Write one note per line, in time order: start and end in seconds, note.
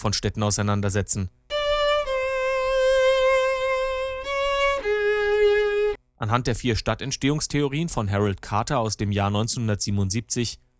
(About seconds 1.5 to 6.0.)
1.50 2.05 D5
2.05 4.23 C5
4.23 4.79 C#5
4.82 5.93 G#4